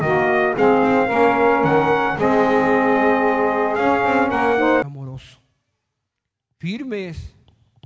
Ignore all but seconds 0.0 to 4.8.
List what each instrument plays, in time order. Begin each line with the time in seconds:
0.00 double bass D#3, saxophone A#3 F#4, trumpet D#5
0.54 double bass G#3, saxophone C4 G#4, trumpet F5
0.83 double bass C4
1.06 double bass A#3, saxophone C#4 A#4
1.63 double bass D#3, trumpet F#5
2.15 double bass G#3, saxophone C4 G#4, trumpet D#5
3.75 double bass C#4, saxophone C#4, trumpet F5
4.04 double bass C4
4.28 double bass A#3, saxophone A#4, trumpet F#5
4.56 saxophone D#4 C5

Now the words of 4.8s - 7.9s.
amoroso. Firmes